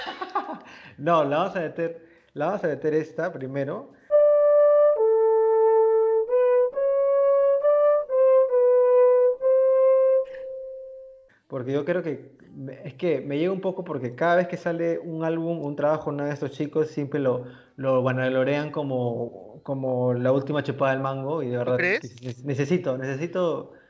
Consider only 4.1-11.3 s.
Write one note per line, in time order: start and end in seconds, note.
4.10 4.96 D5
4.96 6.28 A4
6.28 6.72 B4
6.73 7.61 C#5
7.61 8.05 D5
8.08 8.49 C5
8.49 9.37 B4
9.40 10.28 C5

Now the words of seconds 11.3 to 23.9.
porque yo creo que es que me llega un poco porque cada vez que sale un álbum, un trabajo, uno de estos chicos siempre lo, lo vanaglorean como, como la última chupada del mango y de verdad crees? necesito, necesito,